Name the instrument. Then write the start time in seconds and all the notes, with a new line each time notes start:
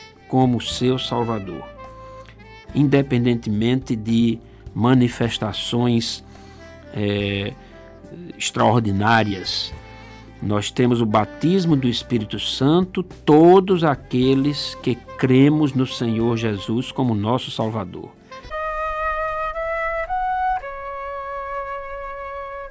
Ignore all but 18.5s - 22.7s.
flute
18.50 D#5
19.53 E5
20.07 F#5
20.61 C#5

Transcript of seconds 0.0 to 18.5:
como seu Salvador, independentemente de manifestações é, extraordinárias. Nós temos o batismo do Espírito Santo, todos aqueles que cremos no Senhor Jesus como nosso Salvador.